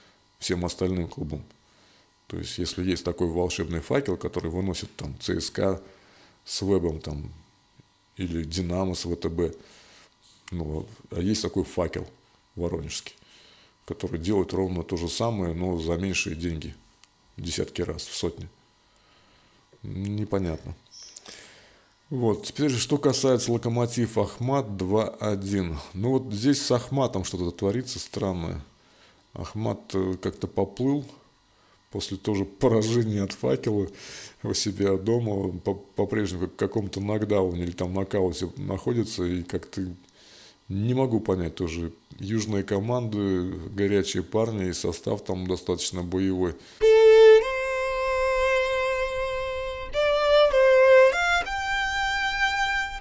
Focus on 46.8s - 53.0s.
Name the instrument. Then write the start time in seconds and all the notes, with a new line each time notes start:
violin
46.81 A4
47.41 C5
49.93 D5
50.51 C5
51.12 F5
51.45 G5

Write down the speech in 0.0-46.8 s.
всем остальным клубам? То есть, если есть такой волшебный факел, который выносит там ЦСКА с Вебом там, или Динамо с ВТБ, ну, а есть такой факел воронежский, который делает ровно то же самое, но за меньшие деньги. Десятки раз, в сотни. Непонятно. Вот, теперь, что касается локомотив Ахмат 2-1. Ну вот здесь с Ахматом что-то творится странное. Ахмат э, как-то поплыл после тоже поражения от факела у себя дома. По-прежнему по в каком-то нокдауне или там нокауте находится. И как-то не могу понять тоже. Южные команды, горячие парни, и состав там достаточно боевой.